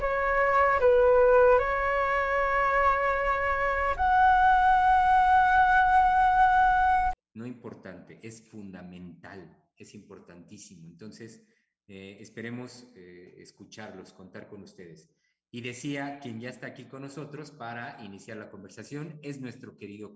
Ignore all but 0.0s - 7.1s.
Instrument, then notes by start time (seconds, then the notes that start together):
flute
0.00 C#5
0.80 B4
1.59 C#5
3.96 F#5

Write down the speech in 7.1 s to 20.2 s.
no importante, es fundamental, es importantísimo. Entonces, eh, esperemos eh, escucharlos, contar con ustedes. Y decía quien ya está aquí con nosotros para iniciar la conversación, es nuestro querido